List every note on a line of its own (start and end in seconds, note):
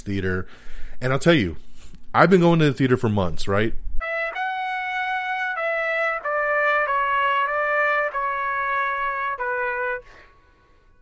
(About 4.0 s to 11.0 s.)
4.00 4.32 E5
4.34 5.56 F#5
5.56 6.19 E5
6.23 6.87 D5
6.87 7.47 C#5
7.47 8.10 D5
8.12 9.38 C#5
9.38 10.01 B4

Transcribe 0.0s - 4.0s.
theater. And I'll tell you, I've been going to the theater for months, right?